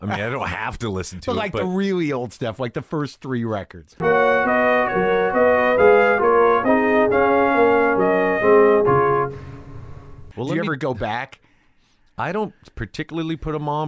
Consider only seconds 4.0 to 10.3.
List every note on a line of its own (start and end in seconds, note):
4.00 4.44 A#3
4.00 5.76 F#4
4.00 4.45 C#5
4.00 4.46 F#5
4.44 4.88 B3
4.44 4.89 B4
4.44 4.87 D#5
4.87 5.33 A#4
4.87 5.31 C#5
4.94 5.33 F#3
5.33 5.77 B3
5.33 6.20 B4
5.33 5.77 D#5
5.77 6.20 G#3
5.77 6.19 G#4
5.77 6.21 F5
6.19 6.63 A#3
6.19 6.63 F4
6.19 6.63 A#4
6.19 6.64 C#5
6.63 7.07 C4
6.63 7.10 D#4
6.63 7.51 G#4
6.63 7.08 D#5
7.10 8.40 C#4
7.10 7.54 C#4
7.10 7.98 F5
7.54 7.95 A#3
7.54 8.42 A#4
7.95 8.40 F#3
7.95 8.85 D#5
8.40 8.85 G#3
8.40 8.84 C4
8.40 9.30 G#4
8.85 9.31 C#3
8.85 9.30 F4
8.85 9.29 C#5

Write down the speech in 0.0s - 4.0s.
I mean, I don't have to listen to it. but it, like but the really old stuff, like the first three records.